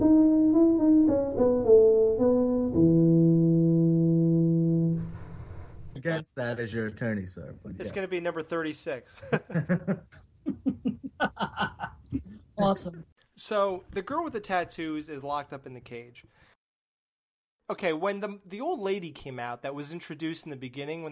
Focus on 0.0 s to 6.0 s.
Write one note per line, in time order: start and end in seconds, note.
0.00 0.53 D#4
0.53 0.78 E4
0.78 1.06 D#4
1.07 1.35 C#4
1.37 1.64 B3
1.64 2.18 A3
2.18 2.73 B3
2.74 4.94 E3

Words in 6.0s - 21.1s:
against that as your attorney, sir. But It's yeah. gonna be number 36. awesome. So the girl with the tattoos is locked up in the cage. Okay, when the the old lady came out that was introduced in the beginning when